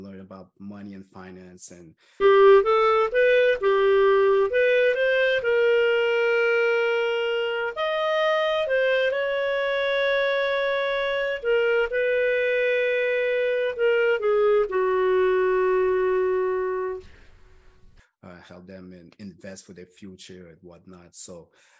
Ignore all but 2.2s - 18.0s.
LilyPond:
\new Staff \with { instrumentName = "clarinet" } { \time 4/4 \tempo 4 = 130 g'4 a'4 b'4 g'4~ | g'4 b'4 c''4 ais'4~ | ais'1 | dis''2 c''4 cis''4~ |
cis''1 | ais'4 b'2.~ | b'4 ais'4 gis'4 fis'4~ | fis'1 | }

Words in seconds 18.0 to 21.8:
uh, help them and invest for their future and whatnot. So